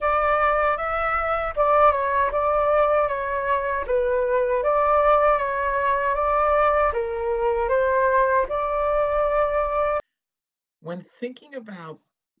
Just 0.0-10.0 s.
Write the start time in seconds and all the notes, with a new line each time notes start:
0.00 D5
0.77 E5
1.56 D5
1.91 C#5
2.31 D5
3.08 C#5
3.86 B4
4.63 D5
5.38 C#5
6.15 D5
6.92 A#4
7.69 C5
8.48 D5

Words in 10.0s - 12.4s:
When thinking about